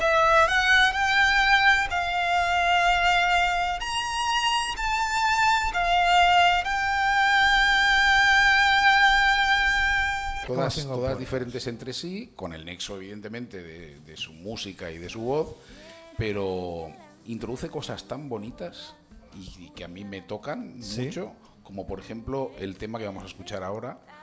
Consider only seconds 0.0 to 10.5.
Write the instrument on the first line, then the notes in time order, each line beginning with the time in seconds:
violin
0.00 E5
0.48 F#5
0.92 G5
1.90 F5
3.80 A#5
4.77 A5
5.73 F5
6.64 G5